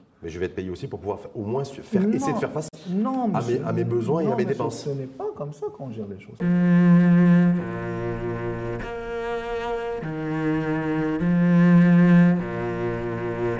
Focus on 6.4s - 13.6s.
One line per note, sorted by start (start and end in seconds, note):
6.40 7.59 F3
7.59 8.79 A#2
8.82 10.02 A#3
10.02 11.19 D#3
11.19 12.39 F3
12.39 13.59 A#2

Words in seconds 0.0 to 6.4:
Mais je vais être payé aussi pour pouvoir au moins faire, Non. essayer de faire face. non, à mes- à mes besoins et à mes dépenses. Ce n'est pas comme ça qu'on gère les choses.